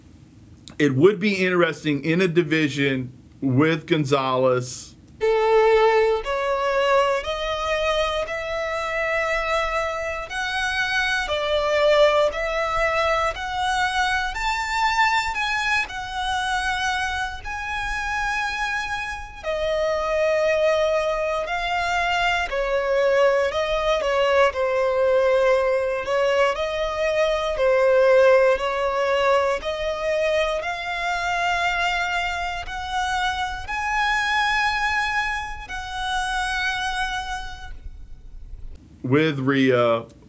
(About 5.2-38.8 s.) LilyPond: \new Staff \with { instrumentName = "violin" } { \time 4/4 \tempo 4 = 59 a'4 cis''4 dis''4 e''4~ | e''4 fis''4 d''4 e''4 | fis''4 a''4 gis''8 fis''4. | gis''2 dis''2 |
f''4 cis''4 dis''8 cis''8 c''4~ | c''8 cis''8 dis''4 c''4 cis''4 | dis''4 f''2 fis''4 | gis''2 fis''2 | }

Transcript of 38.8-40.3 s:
with Rhea,